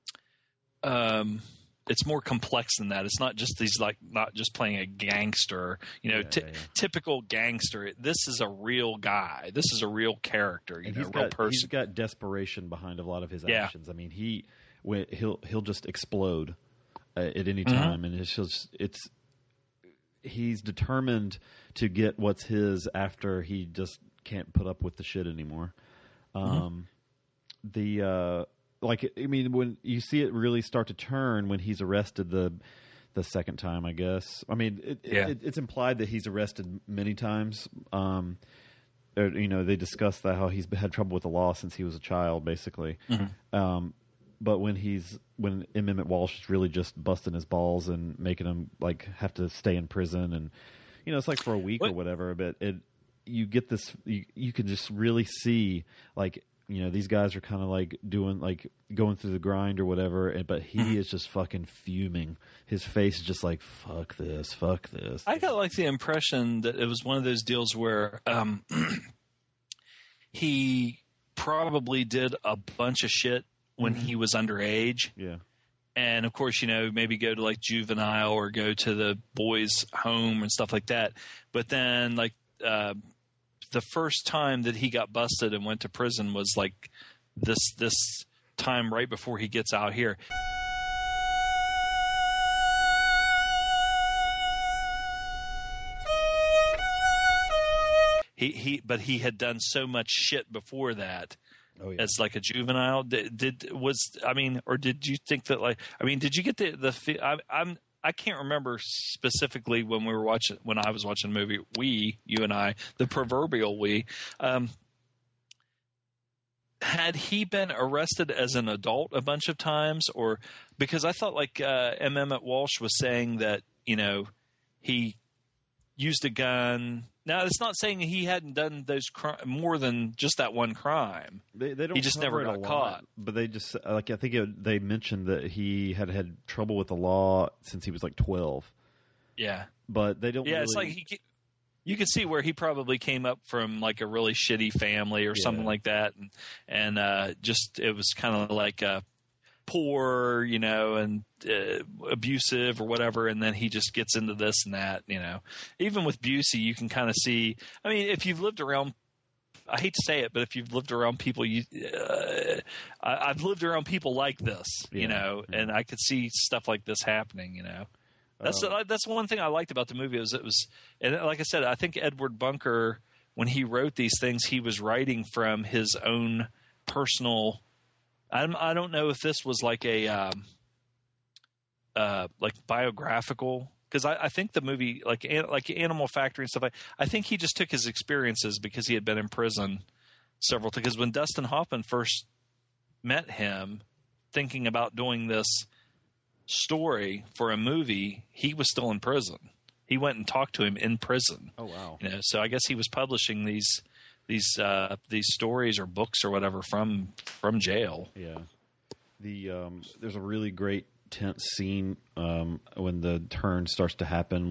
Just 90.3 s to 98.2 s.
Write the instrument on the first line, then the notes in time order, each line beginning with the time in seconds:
violin
90.30 F#5
96.05 D#5
96.78 F#5
97.50 D#5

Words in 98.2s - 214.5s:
He he, but he had done so much shit before that Oh yeah. as like a juvenile. Did, did was I mean, or did you think that like I mean, did you get the the I, I'm I can't remember specifically when we were watching when I was watching the movie. We, you and I, the proverbial we. Um, had he been arrested as an adult a bunch of times, or because I thought like uh, M. Emmett Walsh was saying that you know he used a gun. Now it's not saying he hadn't done those cri- more than just that one crime. They, they don't He just never got lot, caught. But they just like I think it, they mentioned that he had had trouble with the law since he was like twelve. Yeah, But they don't. yeah. It's like he, you can see where he probably came up from like a really shitty family or something like that, and and uh, just it was kind of like uh, poor, you know, and uh, abusive or whatever, and then he just gets into this and that, you know. Even with Busey, you can kind of see. I mean, if you've lived around. I hate to say it, but if you've lived around people, you, uh, I, I've lived around people like this, you Yeah. know, and I could see stuff like this happening, you know. That's Um, that's one thing I liked about the movie was it was, and like I said, I think Edward Bunker when he wrote these things, he was writing from his own personal. I'm, I don't know if this was like a um, uh, like biographical because I, I think the movie like An- like Animal Factory and stuff. like I think he just took his experiences because he had been in prison several times. Because when Dustin Hoffman first met him, thinking about doing this story for a movie, he was still in prison. He went and talked to him in prison. oh wow. You know, so I guess he was publishing these these uh, these stories or books or whatever from from jail. Yeah. The um, there's a really great tense scene um, when the turn starts to happen